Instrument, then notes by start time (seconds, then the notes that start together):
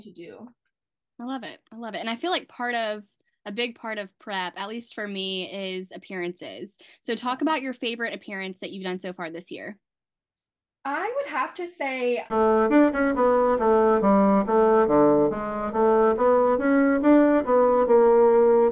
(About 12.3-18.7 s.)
bassoon
12.30 A3
12.69 D4
12.93 C#4
13.15 B3
13.58 A3
14.01 G3
14.46 A3
14.87 D3
15.29 G#3
15.72 A3
16.16 B3
16.57 C#4
17.01 D4
17.44 B3
17.86 A#3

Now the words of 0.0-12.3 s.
to do. I love it. I love it. And I feel like part of a big part of prep, at least for me, is appearances. So, talk about your favorite appearance that you've done so far this year. I would have to say,